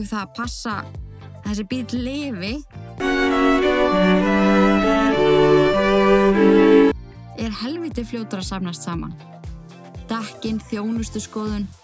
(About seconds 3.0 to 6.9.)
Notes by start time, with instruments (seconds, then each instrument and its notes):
3.00 cello A#3, viola C#4, violin F#4 F#5
3.30 violin E5
3.61 cello B3, viola D4, violin D5
3.91 cello F#3
4.19 cello G3, violin B4 E5
4.81 cello A3, viola C#4, violin A4
5.11 cello D3, viola F#4, violin D5
5.72 cello G3, viola G4, violin B4
6.33 viola C#4, violin E4 A4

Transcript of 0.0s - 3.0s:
það að passa að þessi bíl lifi